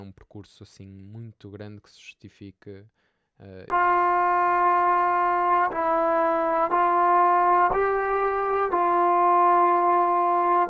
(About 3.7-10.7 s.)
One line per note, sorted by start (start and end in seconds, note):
3.70 5.70 F4
5.70 6.70 E4
6.70 7.70 F4
7.72 8.70 G4
8.70 10.69 F4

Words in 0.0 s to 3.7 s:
é um percurso assim muito grande que se justifique eh,